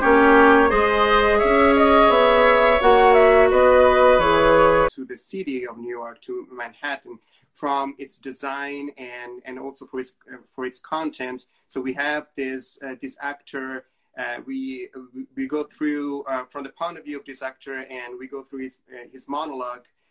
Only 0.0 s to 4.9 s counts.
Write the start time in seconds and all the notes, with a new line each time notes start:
0.00 A#3 C#4 G4 C#5
0.68 G#3 G#4 C5 D#5
1.39 C#4 C#5 E5
1.76 D#5
2.08 B3 E5
2.80 A#3 F#4 F#5
3.13 E5
3.50 B3 B4 D#5
4.18 E3 G#4 C#5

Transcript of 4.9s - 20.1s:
to the city of New York, to Manhattan, from its design and and also for its for its content. So we have this uh, this actor. Uh, we we go through uh, from the point of view of this actor, and we go through his uh, his monologue,